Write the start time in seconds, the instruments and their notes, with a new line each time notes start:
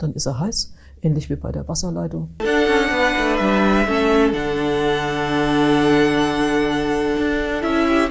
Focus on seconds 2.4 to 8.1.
2.40 cello D4, viola D4, violin A4 F#5
2.67 cello C#4
2.90 cello B3, violin B4
3.17 cello A3
3.36 cello G3, violin E5
3.86 cello A3, viola C#4, violin A4
4.33 cello D3, viola D4, violin F#5
7.17 cello D4
7.61 cello C#4, viola E4, violin E5
7.87 violin G4